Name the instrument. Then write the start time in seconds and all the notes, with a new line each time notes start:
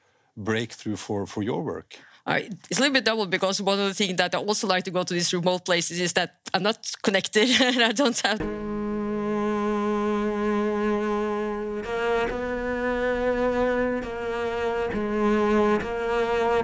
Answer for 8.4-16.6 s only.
cello
8.40 G#3
11.83 A#3
12.30 B3
14.02 A#3
14.93 G#3
15.81 A#3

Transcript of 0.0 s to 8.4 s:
breakthrough for for your work? Uh, it's a little bit double because one of the things that I also like to go to these remote places is that I'm not connected and I don't have